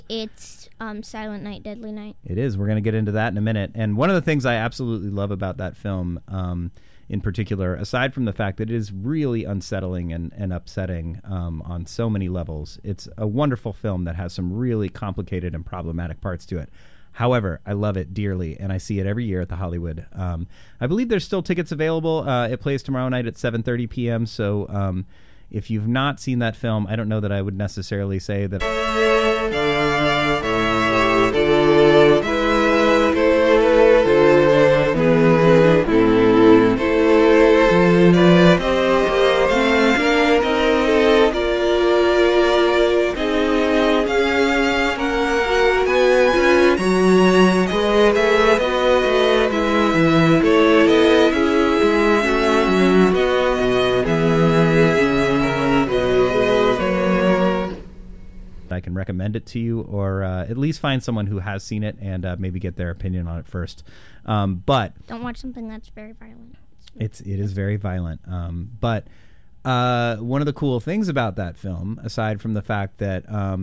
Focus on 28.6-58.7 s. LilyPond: <<
  \new Staff \with { instrumentName = "violin" } { \time 4/4 \tempo 4 = 66 e''4 f''4 e''4 d''4 | e''4 c''8 b'8 c''4 b'4 | a'4 c''4. d''8 dis''4 | f''4 dis''4 d''2 |
dis''4 f''4 fis''4 gis''4 | ais''4 dis''8 e''8 dis''4 e''4 | cis''8 dis''8 e''2 dis''4 | e''2 dis''4 cis''4 | }
  \new Staff \with { instrumentName = "violin" } { \time 4/4 cis''4 d''4 cis''4 a'4 | b'4 a'2 gis'4 | e'4 a'4. b'8 c''4~ | c''8 ais'4 a'8 ais'2 |
gis'2 ais'4 b'4 | cis''4 b'2. | a'4 gis'4 fis'2 | gis'4. ais'8 b'4. ais'8 | }
  \new Staff \with { instrumentName = "viola" } { \time 4/4 a'2~ a'8 g'8 f'4 | e'2 f'8 d'8 b8 c'16 d'16 | c'4 e'4 f'4 g'4 | c'8 d'8 dis'4 f'2 |
dis'4 cis'4. fis'4 f'8 | fis'4 gis'4 fis'4 e'4~ | e'2 cis'4 b4~ | b4 cis'4 fis8 gis8 ais4 | }
  \new Staff \with { instrumentName = "cello" } { \time 4/4 a4 d4 a,4 d4 | gis4 a4 d4 e4 | a,4 a4 f4 c'8 ais8 | a8 ais8 c'4 ais2 |
c'4 cis'4 ais4 b8 cis'8 | fis4 gis8 a8 b8 a8 gis8 e8 | a8 b8 cis'8 gis8 a8 fis8 b8 b,8 | e4 cis4 b,4 fis4 | }
>>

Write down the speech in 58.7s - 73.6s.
I can recommend it to you, or uh, at least find someone who has seen it and uh, maybe get their opinion on it first. Um, but Don't watch something that's very violent. it's it is very violent. Um, but uh, one of the cool things about that film, aside from the fact that um,